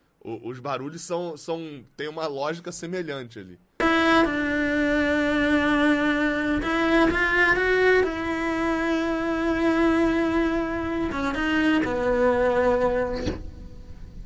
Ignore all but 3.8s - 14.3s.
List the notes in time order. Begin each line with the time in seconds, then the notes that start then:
3.80 E4
4.25 D4
6.62 E4
7.10 F4
7.56 F#4
8.03 E4
11.11 C#4
11.34 D#4
11.84 B3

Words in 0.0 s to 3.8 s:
O- os barulhos são, são. tem uma lógica semelhante ali.